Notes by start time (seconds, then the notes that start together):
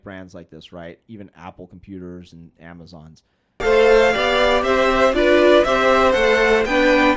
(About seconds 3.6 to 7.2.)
3.60 A3 A4 C5 F5
4.12 B3 G4 D5
4.62 C4 C5 E5
5.13 D4 F4 B4 D5
5.64 C4 G4 C5 E5
6.12 A3 A4 F#5
6.65 B3 D4 B4 G5